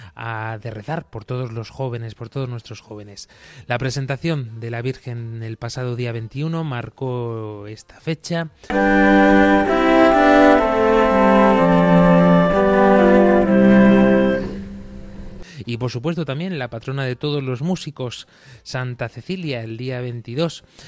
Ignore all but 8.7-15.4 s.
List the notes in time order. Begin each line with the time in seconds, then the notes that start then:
8.70 G3 D4 B4 G5
9.64 C4 E4 G4 E5
10.13 B3 D4
10.58 A3 C4 A4
11.10 G3
11.56 F3 D5
12.51 G3 B3 G4
12.97 F4
13.45 C3 G3 E4 C5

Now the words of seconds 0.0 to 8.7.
a, de rezar por todos los jóvenes, por todos nuestros jóvenes. La presentación de la Virgen el pasado día 21 marcó esta fecha